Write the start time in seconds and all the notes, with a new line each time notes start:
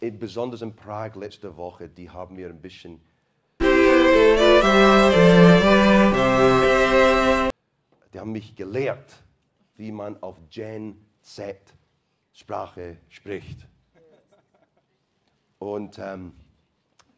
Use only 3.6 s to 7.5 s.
3.60 C4 E4 G4 C5
3.85 B3
4.13 A3 A4
4.36 F4 B4 D5
4.61 G3 G4 C5 E5
5.10 F3 A4 D5
5.60 G3 G4 B4
6.11 C3 C5 E5
6.64 C4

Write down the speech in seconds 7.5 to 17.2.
die haben mich gelehrt, wie man auf Gen Z Sprache spricht. Und um, ähm,